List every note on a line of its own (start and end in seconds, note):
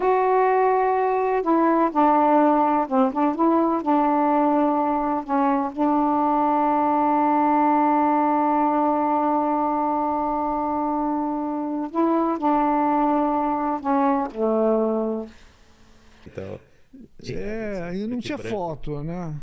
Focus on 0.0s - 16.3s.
0.00 1.42 F#4
1.42 1.90 E4
1.92 2.87 D4
2.88 3.12 C4
3.12 3.35 D4
3.35 3.82 E4
3.82 5.24 D4
5.24 5.71 C#4
5.72 11.90 D4
11.90 12.37 E4
12.37 13.80 D4
13.80 14.28 C#4
14.31 15.26 A3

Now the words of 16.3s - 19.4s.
e tal. Tinha, É, e não tinha branco. foto, né?